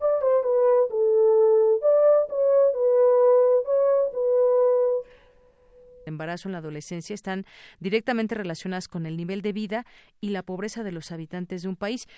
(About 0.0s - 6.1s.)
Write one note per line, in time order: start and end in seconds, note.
0.00 0.21 D5
0.21 0.43 C5
0.43 0.89 B4
0.90 1.81 A4
1.81 2.27 D5
2.29 2.73 C#5
2.73 3.65 B4
3.65 4.11 C#5
4.13 5.05 B4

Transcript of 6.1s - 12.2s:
embarazo en la adolescencia están directamente relacionadas con el nivel de vida y la pobreza de los habitantes de un país.